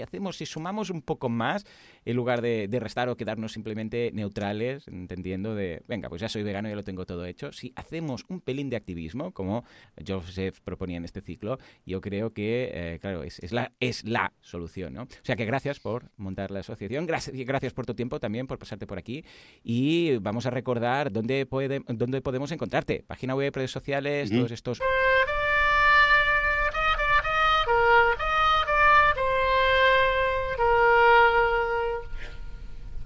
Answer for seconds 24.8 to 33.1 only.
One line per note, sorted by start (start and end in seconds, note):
24.80 25.26 C5
25.26 26.71 D5
26.73 26.97 D#5
26.97 27.21 D5
27.23 27.66 D#5
27.66 28.15 A#4
28.18 28.66 D#5
28.66 29.14 D5
29.16 30.58 C5
30.58 32.03 A#4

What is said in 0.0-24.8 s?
hacemos, si sumamos un poco más, en lugar de, de restar o quedarnos simplemente neutrales, entendiendo de, venga, pues ya soy vegano, ya lo tengo todo hecho, si hacemos un pelín de activismo, como Joseph proponía en este ciclo, yo creo que, eh, claro, es, es, la, es la solución, ¿no? O sea que gracias por montar la asociación, gracias, gracias por tu tiempo también, por pasarte por aquí, y vamos a recordar dónde, puede, dónde podemos encontrarte, página web, redes sociales, todos estos